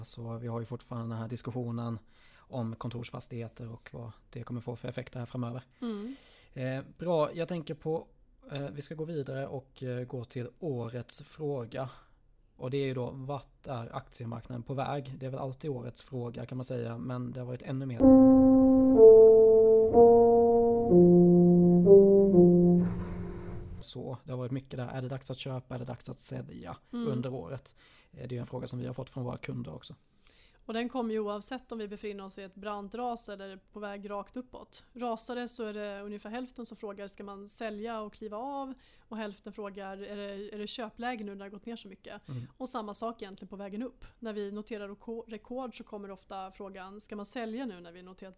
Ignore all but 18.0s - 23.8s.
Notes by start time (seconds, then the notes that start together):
18.00 C4
18.94 A3
19.93 A#3
20.89 F3
21.84 G3
22.32 F3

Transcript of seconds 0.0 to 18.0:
Så vi har ju fortfarande den här diskussionen om kontorsfastigheter och vad det kommer få för effekter här framöver. Mm. Eh, bra, jag tänker på eh, vi ska gå vidare och eh, gå till årets fråga. Och det är ju då vart är aktiemarknaden på väg? Det är väl alltid årets fråga kan man säga men det har varit ännu mer